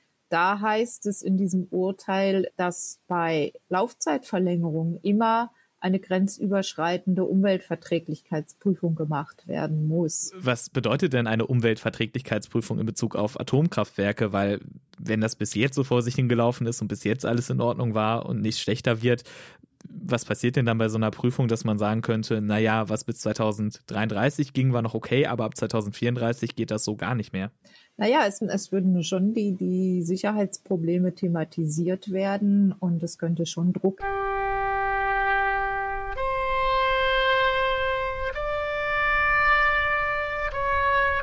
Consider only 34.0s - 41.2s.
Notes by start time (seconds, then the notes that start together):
34.00 G4
36.16 C5
38.34 D5
40.52 C#5